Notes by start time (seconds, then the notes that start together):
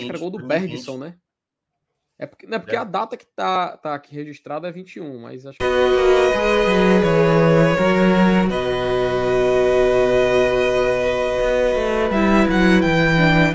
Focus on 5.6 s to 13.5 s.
5.60 B3 F#4 B4 D#5
5.93 A#3
6.33 G#3 G#4
6.66 F#3
7.02 E3 C#5
7.77 F#3 F#4 A#4
8.49 B2 B4 D#5
11.40 B3
11.75 A3
12.10 G3 E4 E5
12.48 F#3 F#5
12.81 E3 G5
13.17 D4